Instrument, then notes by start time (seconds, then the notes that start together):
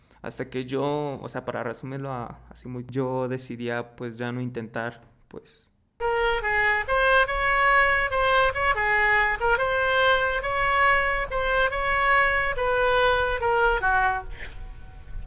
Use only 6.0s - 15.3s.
oboe
6.00 A#4
6.42 G#4
6.87 C5
7.26 C#5
8.10 C5
8.54 C#5
8.74 G#4
9.40 A#4
9.58 C5
10.42 C#5
11.30 C5
11.70 C#5
12.56 B4
13.40 A#4
13.81 F#4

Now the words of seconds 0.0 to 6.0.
Hasta que yo, o sea, para resumirlo así muy, yo decidía pues ya no intentar, pues,